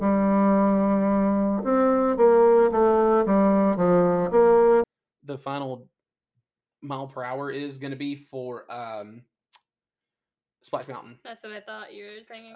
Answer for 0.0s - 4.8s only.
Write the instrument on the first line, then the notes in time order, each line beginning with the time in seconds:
bassoon
0.00 G3
1.63 C4
2.16 A#3
2.71 A3
3.25 G3
3.76 F3
4.31 A#3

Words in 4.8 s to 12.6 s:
the final mile per hour is going to be for um, Splash Mountain. That's what I thought you were thinking.